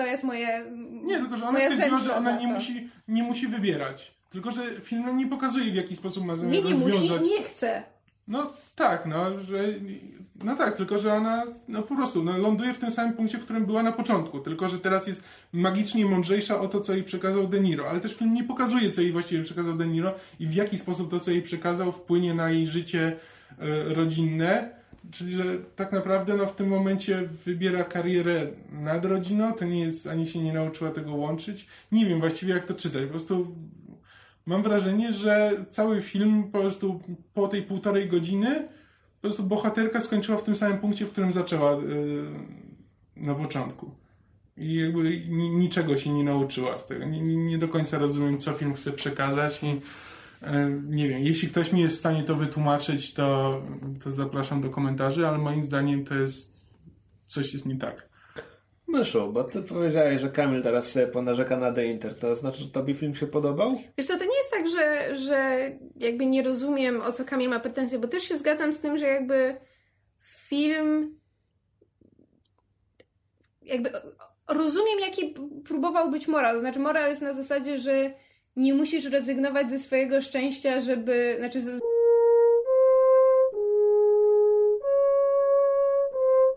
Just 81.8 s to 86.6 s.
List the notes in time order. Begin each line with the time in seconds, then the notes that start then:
81.80 A#4
82.64 C5
83.52 G#4
84.81 C#5
86.11 C5